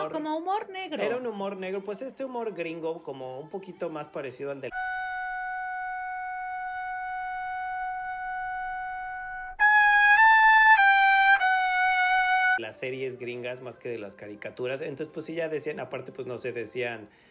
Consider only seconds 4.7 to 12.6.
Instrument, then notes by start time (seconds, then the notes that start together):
trumpet
4.70 F#5
9.59 G#5
10.17 A5
10.77 G5
11.39 F#5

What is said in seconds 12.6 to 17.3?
las series gringas, más que de las caricaturas. Entonces, pues sí, ya decían, aparte, pues no sé, decían